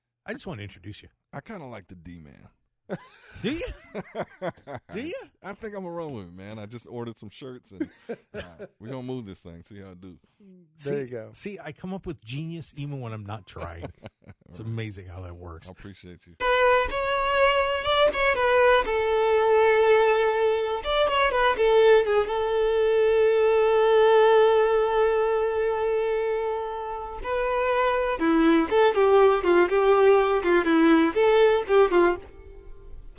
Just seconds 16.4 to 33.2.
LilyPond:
\new Staff \with { instrumentName = "violin" } { \time 4/4 \tempo 4 = 122 b'4 cis''2 d''8 cis''8 | b'4 a'2.~ | a'4 d''8 cis''8 b'8 a'4 gis'8 | a'1~ |
a'1~ | a'2 b'2 | e'4 a'8 g'4 f'8 g'4~ | g'8 f'8 e'4 a'4 g'8 f'8 | }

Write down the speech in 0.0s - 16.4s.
I just want to introduce you. I kind of like the D man. Do you? Do you? I think I'm gonna run with it, man. I just ordered some shirts and uh, we're gonna move this thing. See how I do. There you go. See, I come up with genius even when I'm not trying. it's amazing how that works. I appreciate you.